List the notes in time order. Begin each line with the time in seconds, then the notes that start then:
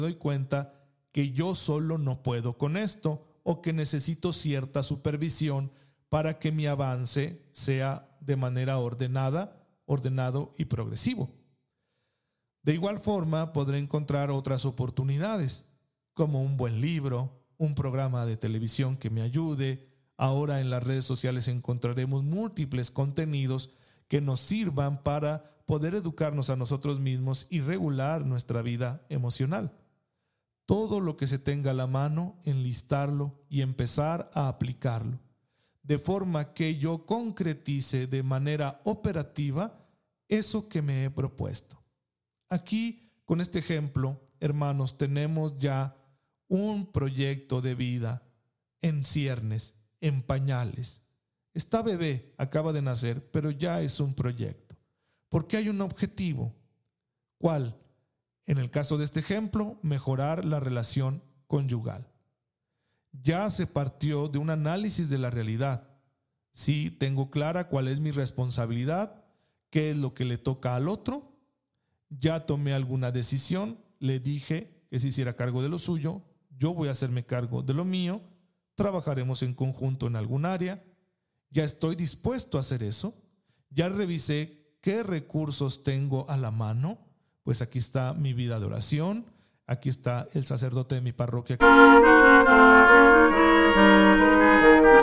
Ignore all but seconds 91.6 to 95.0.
91.60 A#3 C#4 F4 A#4
92.01 D#4 F#4 C5
92.22 C#4
92.44 A3 C4 F4
92.69 C#5
92.87 A#3 C#4
93.11 D#4
93.29 G#3 E4 A#4
93.73 G3 D#4
94.18 G#3 B4
94.39 G#4
94.59 D#3 A#4
94.82 G4
94.90 C#4